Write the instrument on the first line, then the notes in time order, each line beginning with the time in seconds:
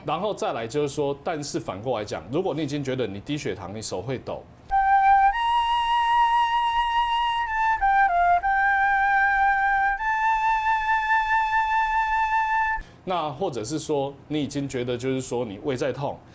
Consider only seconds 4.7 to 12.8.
flute
4.70 G5
5.32 A#5
7.47 A5
7.80 G5
8.08 F5
8.42 G5
9.97 A5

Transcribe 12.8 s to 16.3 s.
那或者是说，你已经觉得就是说你胃在痛，